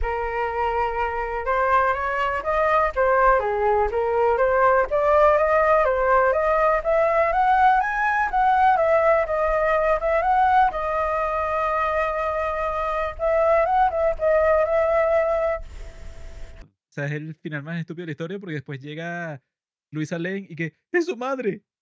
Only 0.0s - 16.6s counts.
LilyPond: \new Staff \with { instrumentName = "flute" } { \time 4/4 \tempo 4 = 123 ais'2. c''4 | cis''4 dis''4 c''4 gis'4 | ais'4 c''4 d''4 dis''4 | c''4 dis''4 e''4 fis''4 |
gis''4 fis''4 e''4 dis''4~ | dis''8 e''8 fis''4 dis''2~ | dis''2. e''4 | fis''8 e''8 dis''4 e''2 | }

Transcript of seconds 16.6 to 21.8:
o sea, es el final más estúpido de la historia porque después llega Luisa Lane y que, ¡es su madre!